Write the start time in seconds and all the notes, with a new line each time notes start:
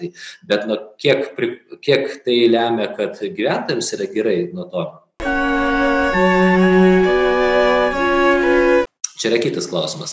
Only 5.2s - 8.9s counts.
5.20 A#3 C#4 C#5 F#5
6.12 F#3 F#4 A5
6.60 G#5
7.04 B3 D5
7.91 C#4 C#5
7.97 F4
8.42 B4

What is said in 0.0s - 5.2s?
Tai, bet nu, kiek, kiek tai lemia, kad gyventojams yra gerai nuo to,